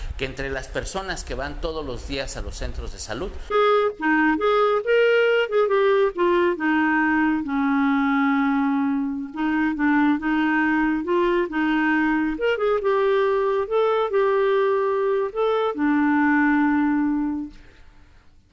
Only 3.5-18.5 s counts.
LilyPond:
\new Staff \with { instrumentName = "clarinet" } { \time 4/4 \tempo 4 = 137 gis'4 dis'4 gis'4 ais'4~ | ais'8 gis'8 g'4 f'4 dis'4~ | dis'4 cis'2.~ | cis'4~ cis'16 dis'4 d'4 dis'8.~ |
dis'4~ dis'16 f'4 dis'4.~ dis'16~ | dis'16 ais'8 gis'8 g'2 a'8.~ | a'16 g'2~ g'8. a'4 | d'1 | }